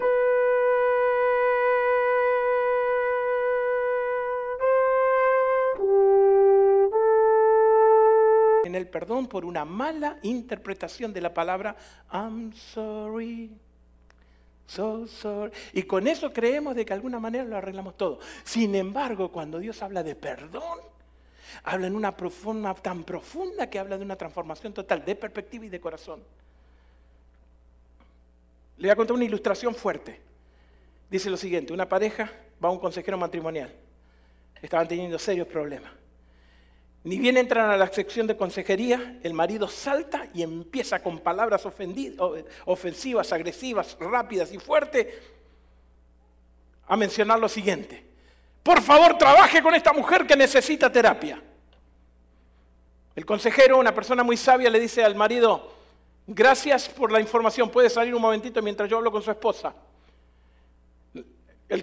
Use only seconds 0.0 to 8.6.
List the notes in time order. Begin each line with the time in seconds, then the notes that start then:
0.00 B4
4.59 C5
5.78 G4
6.91 A4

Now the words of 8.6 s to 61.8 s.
en el perdón por una mala interpretación de la palabra I'm sorry. So sorry. Y con eso creemos de que de alguna manera lo arreglamos todo. Sin embargo, cuando Dios habla de perdón, habla en una forma tan profunda que habla de una transformación total de perspectiva y de corazón. Le voy a contar una ilustración fuerte. Dice lo siguiente, una pareja va a un consejero matrimonial. Estaban teniendo serios problemas. Ni bien entran a la sección de consejería, el marido salta y empieza con palabras ofensivas, agresivas, rápidas y fuertes a mencionar lo siguiente. Por favor, trabaje con esta mujer que necesita terapia. El consejero, una persona muy sabia, le dice al marido, gracias por la información, puede salir un momentito mientras yo hablo con su esposa. El